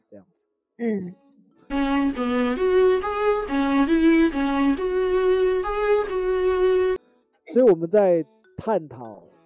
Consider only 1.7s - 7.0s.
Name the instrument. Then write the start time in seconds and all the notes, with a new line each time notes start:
viola
1.70 C#4
2.16 B3
2.57 F#4
3.02 G#4
3.48 C#4
3.87 E4
4.32 C#4
4.77 F#4
5.63 G#4
6.09 F#4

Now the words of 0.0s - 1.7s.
这样子，嗯。